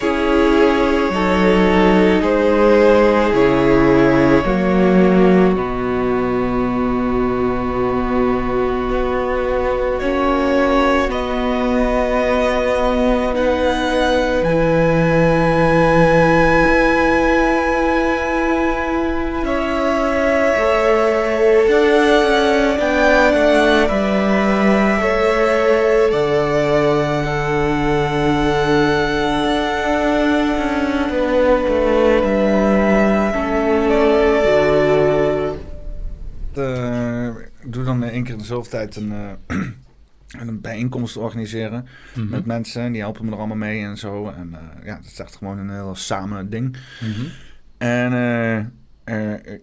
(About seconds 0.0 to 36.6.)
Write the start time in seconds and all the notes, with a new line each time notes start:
0.00 C#4 E4 G#4 C#5
1.09 F#3 D#4 A4
2.21 G#3 G#4 C5
3.32 C#3 E4 C#5
4.44 F#3 A#3 F#4
5.55 B2 B3 D#5
8.90 B3
9.99 A#3 C#4 C#5
11.08 B3 D#5
13.33 D#4 B4 F#5
14.42 E3 E4 G#5
16.68 E4
19.43 C#4 C#5 E5
20.55 A3 A4
21.66 D4 D5 F#5
22.22 C#4
22.76 B3 D4 G5
23.32 A3 F#5
23.87 G3 B4 E5
24.97 A3 A4 C#5
26.11 D3 D5 F#5
27.23 D4 A4
29.44 D4
30.57 C#4
31.09 B3 B4
31.68 A3
32.22 G3 E5
33.31 A3 C#4 A4
33.89 D5
34.43 D3 F#4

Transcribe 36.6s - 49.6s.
eh, ik doe dan één keer in de zoveel tijd een, eh, een bijeenkomst organiseren Mhm. met mensen. Die helpen me er allemaal mee en zo. En eh, ja, het is echt gewoon een heel samen ding. Mhm. En eh, eh,